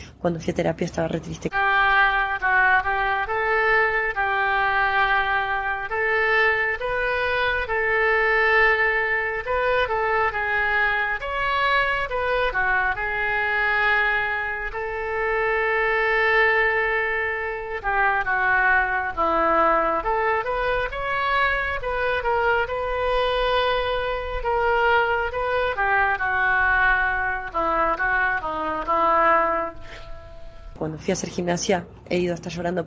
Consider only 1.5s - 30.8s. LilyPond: \new Staff \with { instrumentName = "oboe" } { \time 4/4 \tempo 4 = 68 g'4 fis'8 g'8 a'4 g'4~ | g'4 a'4 b'4 a'4~ | a'4 b'8 a'8 gis'4 cis''4 | b'8 fis'8 gis'2 a'4~ |
a'2~ a'8 g'8 fis'4 | e'4 a'8 b'8 cis''4 b'8 ais'8 | b'2 ais'4 b'8 g'8 | fis'4. e'8 fis'8 dis'8 e'4 | }